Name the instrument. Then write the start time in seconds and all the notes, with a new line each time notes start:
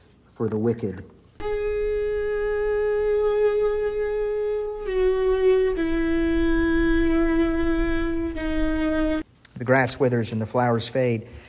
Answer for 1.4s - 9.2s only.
viola
1.40 G#4
4.86 F#4
5.76 E4
8.35 D#4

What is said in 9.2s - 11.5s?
The grass withers and the flowers fade,